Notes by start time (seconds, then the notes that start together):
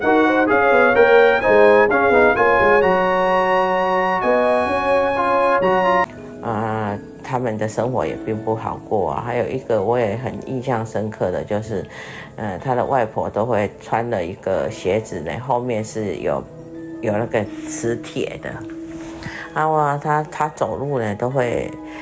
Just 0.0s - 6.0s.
0.00 D#4 F#4 A#4 F#5
0.26 C5
0.46 C#4 G#4 C#5 F5
0.71 B3
0.94 A#3 A#4 G5
1.41 D#4 C5 G#5
1.47 G#3
1.87 C#4 G#4 F5
2.10 B3 D#4
2.35 A#3 F4 C#5 G#5
2.60 G#3
2.81 F#3 F#4 A#5
4.21 B3 D#5 G#5
4.66 C#4 C#5
5.16 F4
5.61 F#3 F#4 A#5
5.84 F4